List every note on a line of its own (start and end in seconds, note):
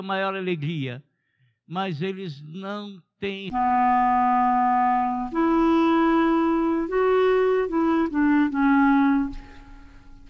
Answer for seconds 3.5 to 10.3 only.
3.50 5.30 B3
5.31 6.88 E4
6.88 7.68 F#4
7.68 8.08 E4
8.10 8.50 D4
8.50 9.30 C#4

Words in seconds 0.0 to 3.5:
a maior alegria. Mas eles não têm